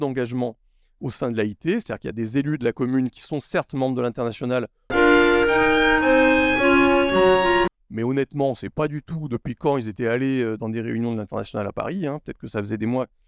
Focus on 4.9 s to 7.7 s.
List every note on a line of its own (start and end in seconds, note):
4.90 5.47 D4
4.90 5.48 F4
4.90 6.02 A#4
4.90 5.46 F5
5.47 6.00 D#4
5.47 6.59 D#4
5.47 6.00 G5
6.00 6.56 C4
6.00 6.57 C5
6.00 7.11 G#5
6.57 7.12 C#4
6.57 7.09 F4
6.57 7.68 C#5
7.09 7.67 F#3
7.09 7.37 F#4
7.09 7.68 A#5
7.42 7.68 F4